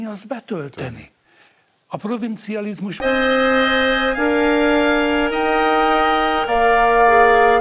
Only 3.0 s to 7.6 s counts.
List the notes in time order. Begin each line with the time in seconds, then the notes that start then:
3.00 C4 C5 D#5 G#5
4.14 D4 A#4 F5
5.30 D#4 D#5 G5
6.46 A#3 D5 F5
7.06 G#4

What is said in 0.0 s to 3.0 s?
azt betölteni. A provincializmus